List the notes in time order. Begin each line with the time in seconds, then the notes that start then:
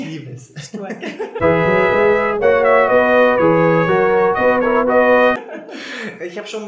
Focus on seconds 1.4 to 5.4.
1.40 E3 G#4 B4 E5
1.65 F#3
1.91 G#3
2.39 A#3 F#4 C#5 F#5
2.64 E5
2.88 B3 B4 D#5
3.37 E3 G#4 C#5
3.87 F#3 F#4 A#4
4.34 B3 B4 D#5
4.60 E4 A#4 C#5
4.84 F#4 B4 D#5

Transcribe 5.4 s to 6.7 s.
ich habe schon ein